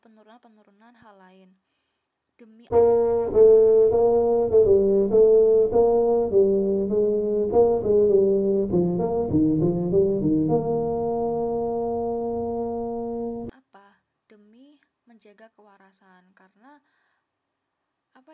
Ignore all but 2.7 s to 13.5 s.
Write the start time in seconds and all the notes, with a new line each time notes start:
2.71 A#3
3.33 A3
3.91 A#3
4.50 A3
4.65 G3
5.10 A3
5.72 A#3
6.31 G3
6.89 G#3
7.52 A#3
7.83 G#3
8.08 G3
8.72 F3
8.98 A#3
9.30 D#3
9.61 F3
9.91 G3
10.21 D#3
10.48 A#3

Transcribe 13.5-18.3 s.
apa demi menjaga kewarasan. Karena apa